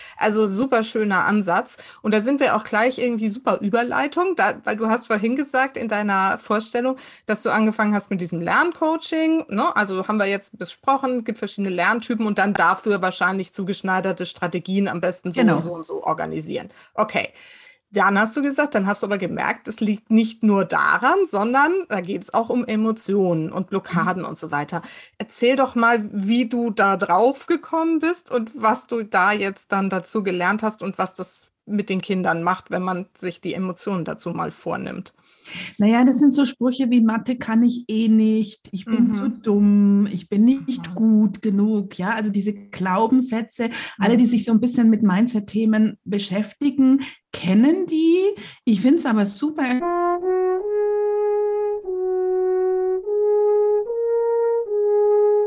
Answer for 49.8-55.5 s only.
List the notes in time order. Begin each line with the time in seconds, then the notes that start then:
49.80 F4
50.21 F#4
50.59 G#4
51.83 F#4
53.03 G#4
53.85 A#4
54.66 G#4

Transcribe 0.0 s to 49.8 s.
Also super schöner Ansatz. Und da sind wir auch gleich irgendwie super Überleitung, da, weil du hast vorhin gesagt in deiner Vorstellung, dass du angefangen hast mit diesem Lerncoaching. Ne? Also haben wir jetzt besprochen, gibt verschiedene Lerntypen und dann dafür wahrscheinlich zugeschneiderte Strategien am besten so genau. und so und so organisieren. Okay. Dann hast du gesagt, dann hast du aber gemerkt, es liegt nicht nur daran, sondern da geht es auch um Emotionen und Blockaden mhm. und so weiter. Erzähl doch mal, wie du da drauf gekommen bist und was du da jetzt dann dazu gelernt hast und was das mit den Kindern macht, wenn man sich die Emotionen dazu mal vornimmt. Naja, das sind so Sprüche wie Mathe kann ich eh nicht, ich bin mhm. zu dumm, ich bin nicht gut genug. Ja, also diese Glaubenssätze, alle, die sich so ein bisschen mit Mindset-Themen beschäftigen, kennen die. Ich finde es aber super